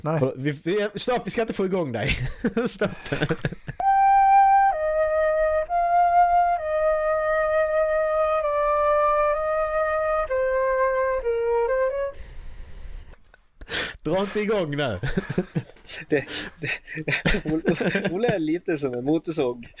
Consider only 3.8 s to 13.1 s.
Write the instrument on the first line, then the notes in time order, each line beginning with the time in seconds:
flute
3.80 G5
4.71 D#5
5.68 F5
6.58 D#5
8.42 D5
9.33 D#5
10.29 C5
11.22 A#4
11.67 C5
11.89 C#5